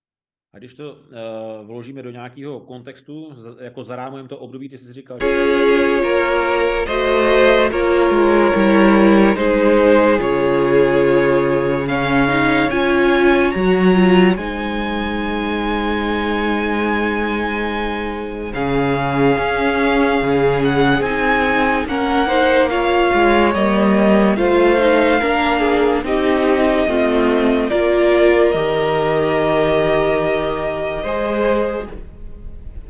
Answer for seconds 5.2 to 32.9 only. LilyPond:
<<
  \new Staff \with { instrumentName = "violin" } { \time 4/4 \tempo 4 = 72 cis''2 dis''4 cis''4~ | cis''4 c''4 cis''2 | f''4 gis''4 ais''4 gis''4~ | gis''1 |
f''2~ f''8 fis''8 gis''4 | fis''4 f''4 dis''4 f''4~ | f''4 dis''2 d''4 | dis''1 | }
  \new Staff \with { instrumentName = "violin" } { \time 4/4 gis'4 ais'4 c''4 ais'4~ | ais'4 gis'2. | cis''2. c''4~ | c''1 |
gis'1 | ais'8 c''8 cis''2 c''4 | ais'8 gis'8 g'4 f'4 ais'4~ | ais'2. c''4 | }
  \new Staff \with { instrumentName = "viola" } { \time 4/4 f'2 fis'4 f'4 | e'4 dis'4 f'2 | cis'8 dis'8 f'4 fis'8 f'8 dis'4~ | dis'1 |
cis'2. dis'4 | cis'8 dis'8 f'4 ais4 f'8 dis'8 | d'4 dis'4 c'4 f'4 | g'2. gis'4 | }
  \new Staff \with { instrumentName = "cello" } { \time 4/4 cis'4 ais4 a4 ais8 gis8 | g4 gis4 cis2~ | cis4 cis'4 fis4 gis4~ | gis1 |
cis4 cis'4 cis4 c'4 | ais4. gis8 g4 a4 | ais4 c'4 a4 ais4 | dis2. gis4 | }
>>